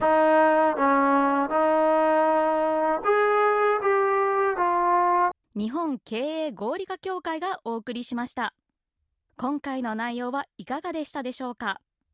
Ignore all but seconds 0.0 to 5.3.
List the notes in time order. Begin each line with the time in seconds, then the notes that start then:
0.00 D#4
0.76 C#4
1.49 D#4
3.04 G#4
3.81 G4
4.56 F4